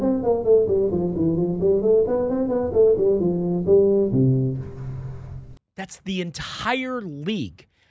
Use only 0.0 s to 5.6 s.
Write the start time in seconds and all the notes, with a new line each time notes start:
0.00 C4
0.23 A#3
0.44 A3
0.67 G3
0.91 F3
1.15 E3
1.36 F3
1.60 G3
1.81 A3
2.07 B3
2.29 C4
2.48 B3
2.73 A3
2.97 G3
3.19 F3
3.66 G3
4.12 C3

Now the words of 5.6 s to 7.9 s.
that's the entire league